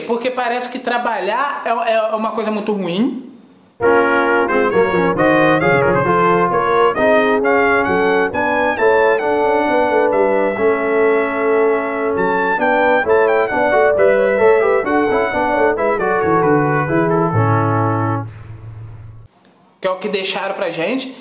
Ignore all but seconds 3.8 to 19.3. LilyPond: <<
  \new Staff \with { instrumentName = "trumpet" } { \time 4/4 \tempo 4 = 133 ais'4. c''8 cis''4 dis''4 | f''8 ais'16 c''4~ c''16 cis''4 dis''4 | f''4 fis''4 gis''4 a''4 | fis''2 e''2~ |
e''2~ e''8 a''4 g''8~ | g''8 a''8 g''8 fis''4 e''4.~ | e''8 fis''2 e''8 d''8 cis''8 | b'4. a'2~ a'8 | }
  \new Staff \with { instrumentName = "horn" } { \time 4/4 f'2 ais'4 c''4 | cis''4 a'4 ais'4 gis'4~ | gis'4 a'4 b'4 cis''4 | a'4 b'2 a'4~ |
a'2.~ a'8 b'8~ | b'8 cis''4 d''4. cis''16 b'16 cis''8 | b'8 a'4 d''8 cis''8 b'8 a'4~ | a'4 gis'4 e'2 | }
  \new Staff \with { instrumentName = "trombone" } { \time 4/4 cis'4. c'8 ais8 cis'8 fis'4 | gis'4 f'2 dis'4 | cis'2 d'4 e'4 | d'2. cis'4~ |
cis'2.~ cis'8 d'8~ | d'8 e'4 d'8 fis'8 b'4 a'8 | g'8 fis'8 e'8 d'4 e'8 fis'4~ | fis'4 e'4 cis'2 | }
  \new Staff \with { instrumentName = "tuba" } { \time 4/4 ais4. gis8 fis8 f8 dis4 | f16 cis16 f16 cis16 f4 ais4 c'4 | cis'4 fis4 b4 a4 | d'8 cis'8 b8 a8 g4 a4~ |
a2~ a8 fis4 b8~ | b8 a4 b8 a8 g4 a8~ | a8 d'8 cis'8 b8 a8 gis8 fis8 e8 | d4 e4 a,2 | }
>>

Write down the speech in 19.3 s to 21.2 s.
que é o que deixaram pra gente.